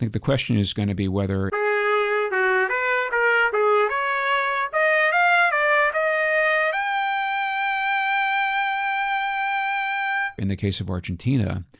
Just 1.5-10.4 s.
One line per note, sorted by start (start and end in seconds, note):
1.51 2.31 G#4
2.31 2.69 F#4
2.69 3.09 B4
3.11 3.52 A#4
3.53 3.89 G#4
3.89 4.69 C#5
4.72 5.11 D#5
5.11 5.51 F5
5.51 5.91 D5
5.93 6.72 D#5
6.72 10.34 G5